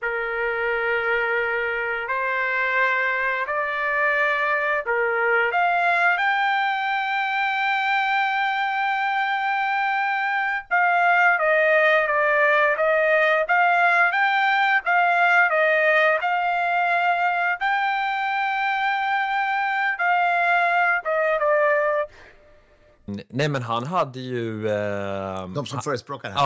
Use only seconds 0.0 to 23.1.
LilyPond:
\new Staff \with { instrumentName = "trumpet" } { \time 4/4 \tempo 4 = 87 ais'2. c''4~ | c''4 d''2 ais'4 | f''4 g''2.~ | g''2.~ g''8 f''8~ |
f''8 dis''4 d''4 dis''4 f''8~ | f''8 g''4 f''4 dis''4 f''8~ | f''4. g''2~ g''8~ | g''4 f''4. dis''8 d''4 | }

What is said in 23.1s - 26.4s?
nej, men han hade ju... Uh, de som förespråkar det här?